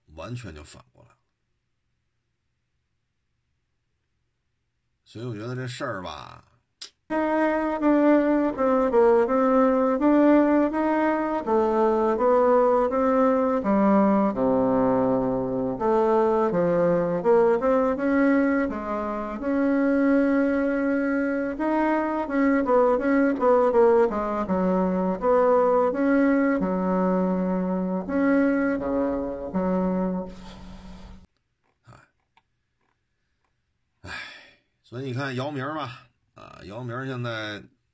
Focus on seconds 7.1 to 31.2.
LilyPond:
\new Staff \with { instrumentName = "bassoon" } { \time 4/4 \tempo 4 = 83 dis'4 d'4 c'8 ais8 c'4 | d'4 dis'4 a4 b4 | c'4 g4 c2 | a4 f4 ais8 c'8 cis'4 |
gis4 cis'2. | dis'4 cis'8 b8 cis'8 b8 ais8 gis8 | fis4 b4 cis'4 fis4~ | fis4 cis'4 cis4 fis4 | }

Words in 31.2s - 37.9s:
哎，哎，所以你看姚明吧，啊，姚明现在